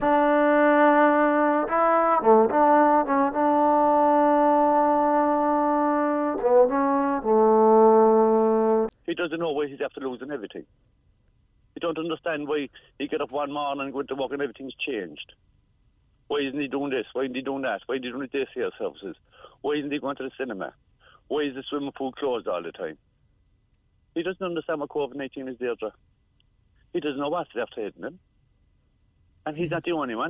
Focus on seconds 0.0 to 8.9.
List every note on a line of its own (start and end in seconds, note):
0.00 1.67 D4
1.68 2.21 E4
2.21 2.49 A3
2.50 3.05 D4
3.05 3.32 C#4
3.32 6.38 D4
6.41 6.67 B3
6.67 7.22 C#4
7.22 8.89 A3